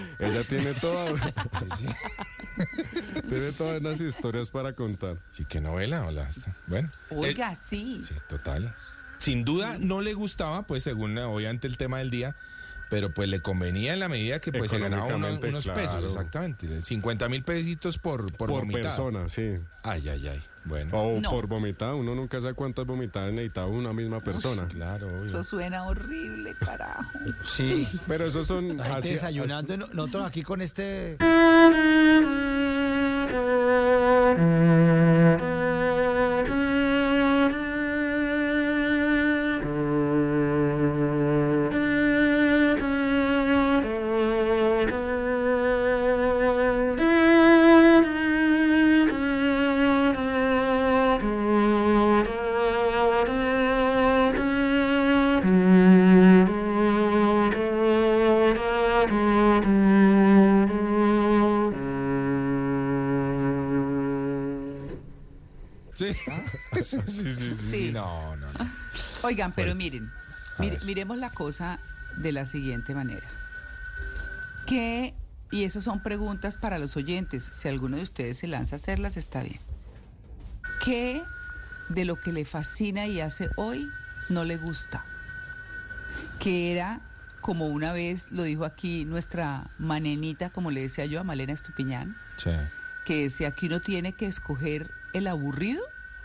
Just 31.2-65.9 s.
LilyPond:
\new Staff \with { instrumentName = "cello" } { \time 4/4 \tempo 4 = 57 e'8 dis'8 cis'4 b4 e4 | b4 cis'4 d'2 | d2 d'4 cis'4 | a4 b2 e'4 |
dis'4 cis'4 c'4 gis4 | ais4 c'4 cis'4 fis4 | gis4 a4 ais8 gis8 g4 | gis4 cis2. | }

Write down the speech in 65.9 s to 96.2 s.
Sí. sí, sí, sí, sí, Sí. sí, No, no, no. Oigan, pero miren, mire- miremos la cosa de la siguiente manera. ¿Qué? Y esas son preguntas para los oyentes. Si alguno de ustedes se lanza a hacerlas, está bien. ¿Qué de lo que le fascina y hace hoy no le gusta? Que era, como una vez lo dijo aquí nuestra manenita, como le decía yo a Malena Estupiñán, Sí. que decía que uno tiene que escoger el aburrido,